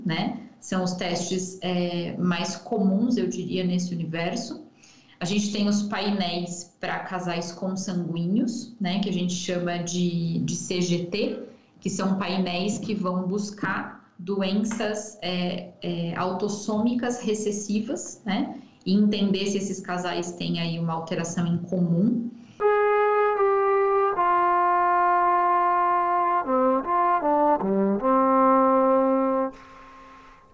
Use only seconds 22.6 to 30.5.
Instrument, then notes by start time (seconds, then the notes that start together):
trombone
22.60 G#4
23.36 G4
24.16 F4
26.45 C4
26.84 F4
27.21 D4
27.61 G3
27.99 C4